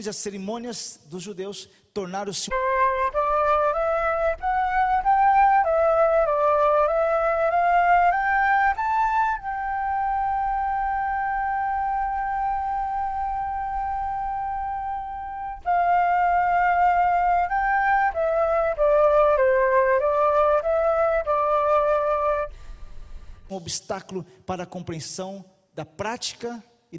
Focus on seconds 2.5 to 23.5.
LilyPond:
\new Staff \with { instrumentName = "flute" } { \time 4/4 \tempo 4 = 96 c''4 d''4 e''4 fis''4 | g''4 e''4 d''4 e''4 | f''4 g''4 a''4 g''4~ | g''1~ |
g''1~ | g''4 f''2. | g''4 e''4 d''4 c''4 | d''4 e''4 d''2 | }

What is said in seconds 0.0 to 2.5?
e as cerimônias dos judeus tornaram-se